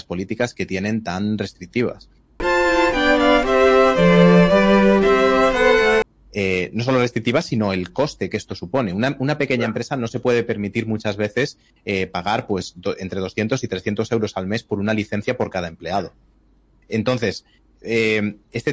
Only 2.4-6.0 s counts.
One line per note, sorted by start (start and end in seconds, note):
2.40 2.66 F4
2.40 2.91 F4
2.40 2.94 C5
2.40 2.92 A5
2.66 2.92 E4
2.91 3.43 B3
2.91 3.42 D4
2.91 3.44 D5
2.91 3.18 G5
3.19 3.45 F5
3.42 3.95 C4
3.42 3.95 G4
3.42 4.49 C5
3.42 3.95 E5
3.95 4.49 F3
3.95 4.49 A4
3.95 5.00 D5
4.49 5.02 G3
4.49 5.54 G4
4.49 5.01 B4
5.02 5.52 C4
5.02 6.02 C5
5.02 5.53 E5
5.52 5.78 B3
5.52 6.02 A4
5.52 6.02 F#5
5.79 6.02 A3